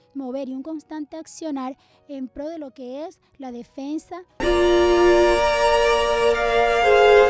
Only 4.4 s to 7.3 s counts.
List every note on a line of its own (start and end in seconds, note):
4.40 7.30 A#3
4.40 5.39 F4
4.40 6.83 D5
4.40 6.34 A#5
5.40 6.82 A#4
6.34 7.30 F5
6.82 7.30 G#4
6.82 7.30 C5